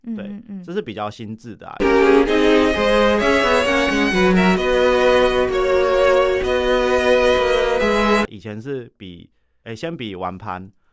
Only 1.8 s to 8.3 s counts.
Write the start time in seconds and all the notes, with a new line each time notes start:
1.80 A#3 C#4 G4 A#4
2.03 G#4
2.25 C4 D#4 G#4 D#5
2.73 G#3 G#4 C5
3.17 C#4 C#5 E5
3.42 B3
3.64 A#3 C#4 F#5
3.90 G#3
4.11 F#3 F#4 B4
4.34 A#4 E5
4.56 B3 B4 D#5
5.48 A#3 C#5
6.42 B3 B4 D#5
7.36 A#3
7.79 G#3 G#4 E5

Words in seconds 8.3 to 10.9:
以前是比，哎，先比完盘，